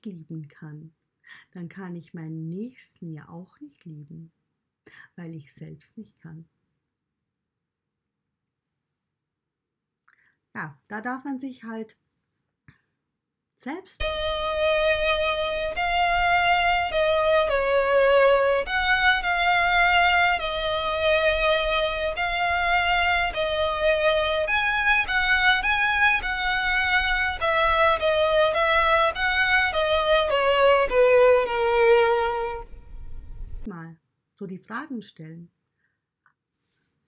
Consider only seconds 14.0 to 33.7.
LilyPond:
\new Staff \with { instrumentName = "violin" } { \time 4/4 \tempo 4 = 103 dis''2. f''4~ | f''4 dis''4 cis''2 | fis''4 f''2 dis''4~ | dis''2 f''2 |
dis''2 gis''4 fis''4 | gis''4 fis''2 e''4 | dis''4 e''4 fis''4 dis''4 | cis''4 b'4 ais'2 | }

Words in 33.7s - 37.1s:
mal so die Fragen stellen.